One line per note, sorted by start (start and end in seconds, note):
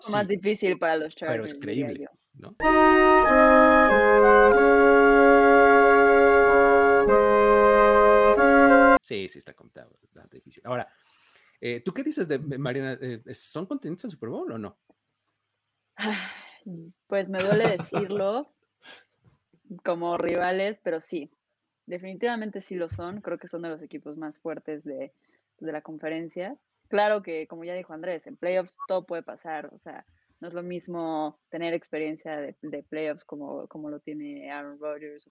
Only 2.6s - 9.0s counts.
2.60 3.26 D#4
2.60 3.26 F#4
2.60 3.89 D#5
2.60 3.24 A#5
3.24 3.90 C4
3.24 3.87 D#4
3.24 4.19 G#5
3.87 4.53 G#3
3.87 8.97 G#4
3.87 4.53 C5
4.22 4.49 F#5
4.49 6.44 C#4
4.49 7.04 F5
4.55 7.07 C#5
6.45 7.06 C#3
7.06 8.33 G#3
7.06 8.35 C5
7.06 8.36 D#5
8.36 8.97 C#4
8.36 8.68 C#5
8.36 8.97 F5
8.68 8.97 C5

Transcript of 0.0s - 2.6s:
Más difícil para los Chargers. Pero es creíble, ¿no?